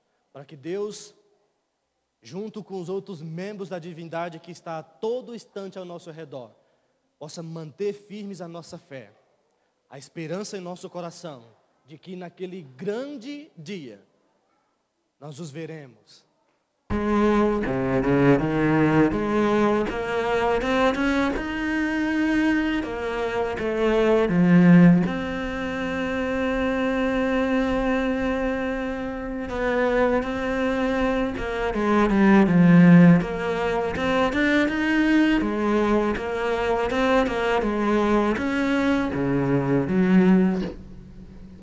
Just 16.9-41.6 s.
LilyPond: \new Staff \with { instrumentName = "cello" } { \time 4/4 \tempo 4 = 81 gis4 c8 cis8 dis4 gis4 | ais4 c'8 cis'8 dis'2 | ais4 a4 f4 c'4~ | c'1~ |
c'4 b4 c'4. ais8 | gis8 g8 f4 ais4 c'8 d'8 | dis'4 gis4 ais4 c'8 ais8 | gis4 cis'4 cis4 fis4 | }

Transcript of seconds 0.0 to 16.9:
Para que Deus, junto com os outros membros da divindade que está a todo instante ao nosso redor, possa manter firmes a nossa fé a esperança em nosso coração de que naquele grande dia nós os veremos